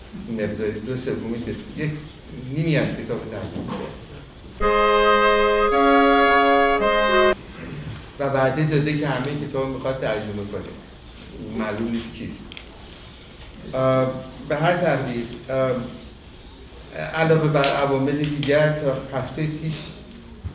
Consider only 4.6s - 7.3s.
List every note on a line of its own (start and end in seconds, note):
4.60 5.70 G#3
4.60 7.07 G#4
4.60 5.71 C5
4.60 5.69 D#5
5.71 6.26 C#4
5.71 6.80 C#5
5.71 6.78 F5
6.27 6.79 C#3
6.78 7.33 G#3
6.78 7.33 C5
6.78 7.33 D#5
7.07 7.33 F#4